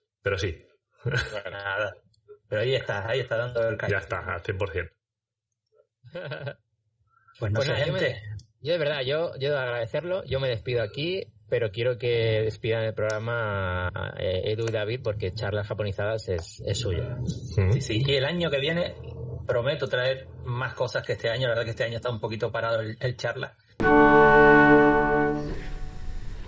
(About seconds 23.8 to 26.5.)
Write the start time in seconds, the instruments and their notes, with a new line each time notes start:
23.80 cello D3, viola A3, saxophone D4, oboe F#4